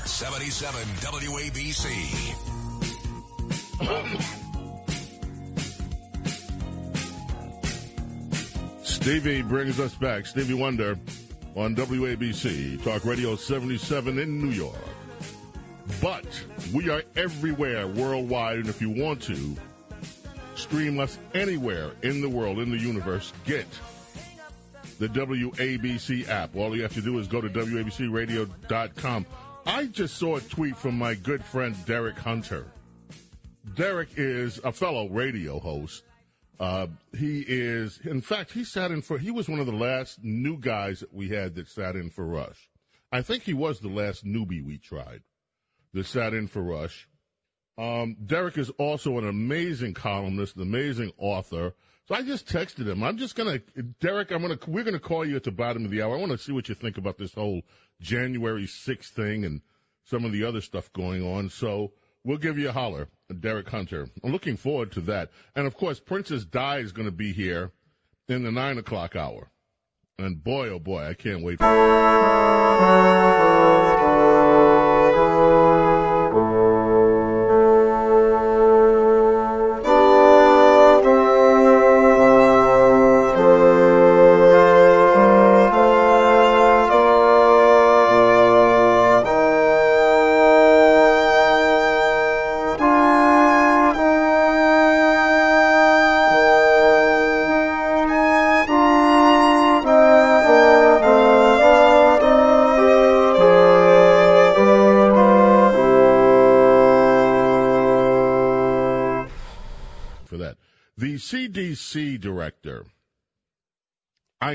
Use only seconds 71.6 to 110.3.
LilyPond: <<
  \new Staff \with { instrumentName = "violin" } { \time 4/4 \tempo 4 = 51 cis''2 b'2 | cis''2. d''4 | e''2 c''2 | f''4 d''2 g''4~ |
g''2 gis''4 g''4~ | g''2~ g''8 gis''8 ais''4 | g''4 f''4 dis''4 d''4~ | d''8 c''2.~ c''8 | }
  \new Staff \with { instrumentName = "horn" } { \time 4/4 a'2. gis'4 | a'2. g'4~ | g'2 a'4. ais'8 | c''4 ais'2.~ |
ais'1~ | ais'1 | dis''4. d''4 c''4. | b'4 g'2. | }
  \new Staff \with { instrumentName = "trombone" } { \time 4/4 e'4 fis'2 e'4~ | e'2. d'4 | c'2. f'4~ | f'2. dis'4~ |
dis'2 f'4 dis'4~ | dis'2. f'4 | dis'8 d'8 c'8 d'8 dis'8 g'8 gis'4 | g'8 f'8 e'2. | }
  \new Staff \with { instrumentName = "bassoon" } { \time 4/4 a8 gis8 fis8 e8 d4 e4 | a,4 a2 b4 | c'4 c4 f4. g8 | a4 ais4 ais,4 dis4~ |
dis2 d'4 dis'4~ | dis'4 dis4 dis'4 d'4 | c'8 ais8 a8 b8 c'4 f4 | g4 c2. | }
>>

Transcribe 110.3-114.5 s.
for that. The CDC director. I